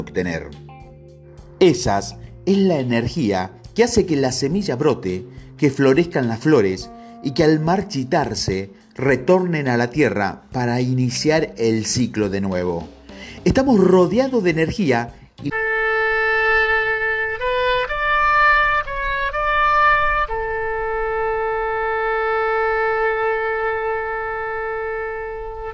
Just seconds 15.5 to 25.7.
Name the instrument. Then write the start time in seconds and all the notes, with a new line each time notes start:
oboe
15.51 A4
17.39 B4
17.88 D5
18.86 C#5
19.32 D5
20.28 A4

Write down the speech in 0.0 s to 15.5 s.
obtener. Esas es la energía que hace que la semilla brote, que florezcan las flores y que al marchitarse retornen a la tierra para iniciar el ciclo de nuevo. Estamos rodeados de energía y